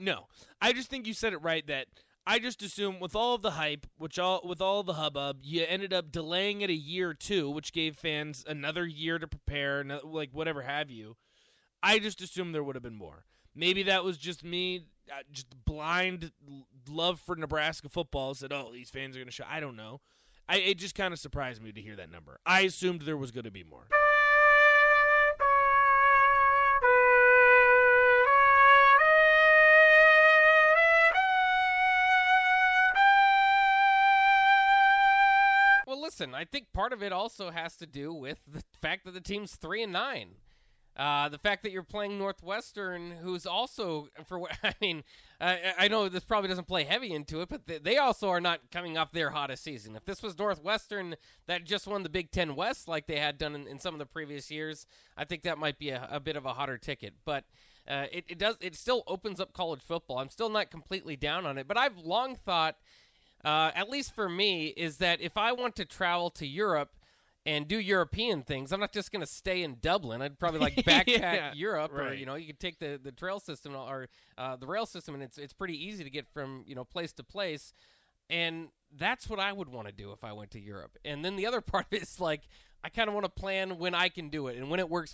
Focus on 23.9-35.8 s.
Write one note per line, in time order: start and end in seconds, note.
23.91 25.36 D5
25.40 26.81 C#5
26.81 28.25 B4
28.25 28.98 C#5
28.98 30.75 D#5
30.75 31.11 E5
31.13 32.94 F#5
32.94 35.83 G5